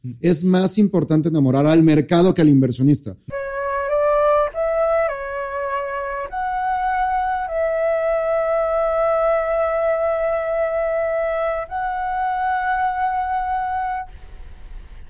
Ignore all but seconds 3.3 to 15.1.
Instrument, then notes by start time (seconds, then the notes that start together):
flute
3.30 C#5
3.89 D5
4.54 E5
5.08 C#5
6.29 F#5
7.47 E5
11.68 F#5